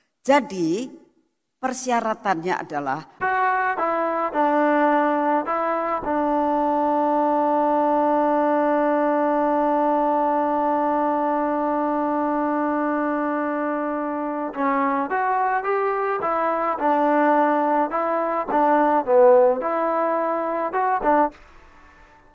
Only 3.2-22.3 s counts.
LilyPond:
\new Staff \with { instrumentName = "trombone" } { \time 4/4 \tempo 4 = 106 fis'4 e'4 d'2 | e'4 d'2.~ | d'1~ | d'1~ |
d'1 | cis'4 fis'4 g'4 e'4 | d'2 e'4 d'4 | b4 e'2 fis'8 d'8 | }